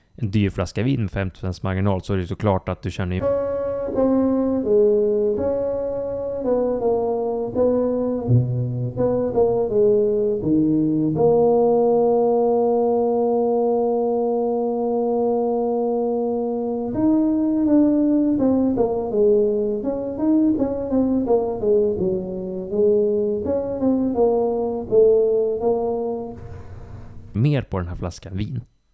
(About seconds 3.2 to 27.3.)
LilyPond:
\new Staff \with { instrumentName = "tuba" } { \time 4/4 \tempo 4 = 83 cis'4 c'4 gis4 cis'4~ | cis'8 b8 ais4 b4 b,4 | b8 ais8 gis4 dis4 ais4~ | ais1~ |
ais2. dis'4 | d'4 c'8 ais8 gis4 cis'8 dis'8 | cis'8 c'8 ais8 gis8 fis4 gis4 | cis'8 c'8 ais4 a4 ais4 | }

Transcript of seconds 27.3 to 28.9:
mer på den här flaskan vin.